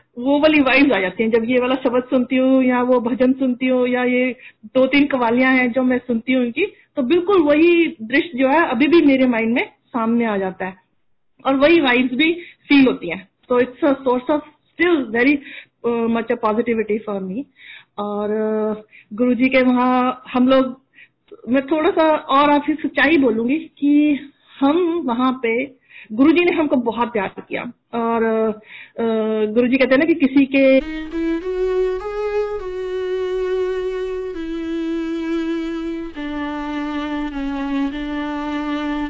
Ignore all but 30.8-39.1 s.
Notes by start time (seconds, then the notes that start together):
30.80 D#4
31.12 E4
31.41 F#4
32.00 G#4
32.59 F#4
34.34 E4
36.15 D4
37.32 C#4
37.91 D4